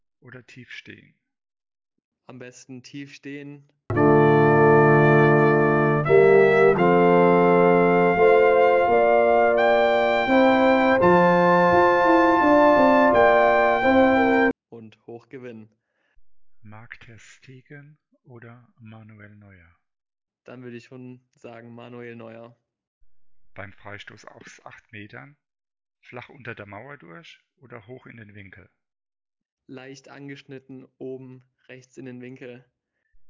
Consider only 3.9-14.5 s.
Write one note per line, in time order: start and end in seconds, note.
3.90 6.05 D3
3.90 6.04 A3
3.90 6.02 F4
3.90 6.04 D5
6.04 6.74 G3
6.04 6.75 A#3
6.04 6.77 G4
6.04 6.75 E5
6.74 8.15 F3
6.74 8.16 C4
6.74 8.17 A4
6.74 9.57 F5
8.15 8.86 A3
8.15 10.28 F4
8.15 8.88 C5
8.87 10.26 A#3
8.87 10.28 D5
9.57 10.98 G5
10.26 10.97 C4
10.26 10.99 E4
10.26 12.40 C5
11.00 11.71 F3
11.00 13.82 F4
11.00 13.13 A5
11.72 12.04 F4
12.04 12.39 E4
12.40 12.75 D4
12.40 13.82 D5
12.76 13.11 C4
13.13 13.83 A#3
13.13 14.51 G5
13.82 14.51 C4
13.82 14.51 E4
13.82 14.16 C5
14.16 14.51 A#4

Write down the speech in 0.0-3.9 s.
oder tief stehen? Am besten tief stehen